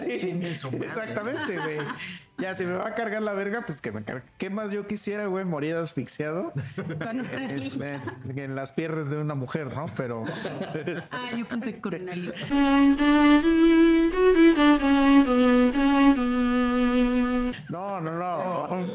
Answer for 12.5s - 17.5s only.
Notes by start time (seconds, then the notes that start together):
12.50 C#4
12.98 D4
13.42 E4
14.12 F#4
14.34 E4
14.55 D4
14.79 C#4
15.25 B3
15.73 C#4
16.15 B3